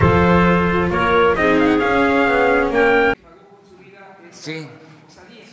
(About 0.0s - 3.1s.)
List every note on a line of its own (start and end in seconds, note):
0.00 0.90 F3
0.00 1.36 F4
0.00 0.90 A4
0.00 0.89 C5
0.90 1.35 A#3
0.90 1.37 A#4
0.90 1.35 C#5
1.35 1.81 C4
1.35 1.79 D#4
1.35 2.73 G#4
1.35 1.58 D#5
1.59 1.67 F5
1.67 1.78 F#5
1.79 3.14 C#4
1.79 2.27 C#4
1.79 2.69 F5
2.27 2.70 B3
2.70 3.14 A#3
2.70 3.14 A#4
2.70 3.14 G5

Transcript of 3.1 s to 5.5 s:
pagó con su vida sí